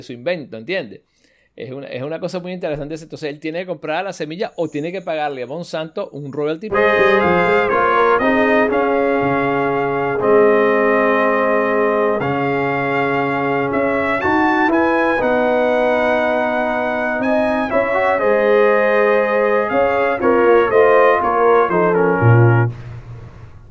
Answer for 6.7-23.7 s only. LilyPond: <<
  \new Staff \with { instrumentName = "trumpet" } { \time 4/4 \tempo 4 = 120 dis''4 f''4 cis''4 dis''4 | f''2. dis''4~ | dis''2. f''4~ | f''2 e''4 a''4 |
gis''4 fis''2.~ | fis''4 gis''4 e''4 dis''4~ | dis''2 f''4 cis''4 | dis''4 cis''4 c''8 ais'4. | }
  \new Staff \with { instrumentName = "horn" } { \time 4/4 c''2~ c''8 ais'8 gis'4~ | gis'1~ | gis'1~ | gis'2. fis'4 |
b'1~ | b'4 dis''4 cis''4 c''4~ | c''2 cis''4 f'4 | c''4 ais'4 a'4 f'4 | }
  \new Staff \with { instrumentName = "trombone" } { \time 4/4 gis'2 f'4 dis'4 | cis'2. c'4~ | c'2. cis'4~ | cis'2. fis'4 |
e'4 dis'2.~ | dis'2 e'8 fis'8 gis'4~ | gis'2. ais'4 | f'2 dis'8 cis'4. | }
  \new Staff \with { instrumentName = "tuba" } { \time 4/4 gis8 g8 f8 gis8 ais4 c'4 | cis'4 cis2 gis4~ | gis2. cis4~ | cis2 cis'4 dis'4 |
e'4 b2.~ | b4 c'4 cis'4 gis4~ | gis2 cis'4 c'8 ais8 | a4 ais4 f4 ais,4 | }
>>